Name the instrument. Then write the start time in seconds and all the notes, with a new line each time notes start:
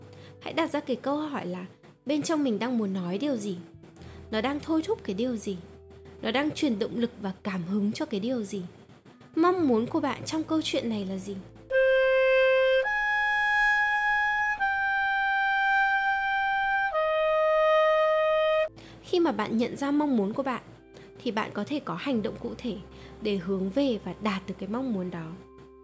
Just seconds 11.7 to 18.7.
clarinet
11.70 C5
12.83 G#5
14.58 G5
16.91 D#5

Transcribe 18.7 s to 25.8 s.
Khi mà bạn nhận ra mong muốn của bạn, thì bạn có thể có hành động cụ thể để hướng về và đạt được cái mong muốn đó.